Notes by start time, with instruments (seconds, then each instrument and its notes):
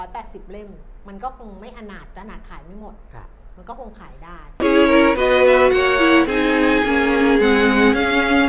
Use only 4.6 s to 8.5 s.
4.60 cello C#4, viola E4, violin G#4 C#5
4.88 violin A#4
5.15 cello B3, viola F#4, violin B4 D#5
5.46 violin E5
5.70 cello A#3, violin C#5 F#5
5.99 viola E4
6.26 cello C4, viola D#4, violin G#4 G#5
6.84 cello A#3, viola C#4
7.39 cello G#3, viola C4, violin F#5
7.93 cello C#4, viola C#4, violin F5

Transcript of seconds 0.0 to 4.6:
180 เล่ม มันก็คงไม่อนาถจะอนาถขายไม่หมดครับมันก็คงขายได้